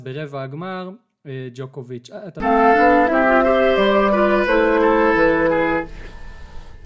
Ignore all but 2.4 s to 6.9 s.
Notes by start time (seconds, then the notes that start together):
2.40 A3 C4 A4 F5
2.73 B3 D4
3.06 C4 E4 E5
3.12 G4
3.27 F4
3.43 G4 C5
3.75 G3 D5
4.11 F4 B4
4.46 A3 E4 C5
4.81 A4
5.14 E3 B4
5.50 G#4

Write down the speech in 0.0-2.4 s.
ברבע הגמר, אה, ג'וקוביץ', אה, אתה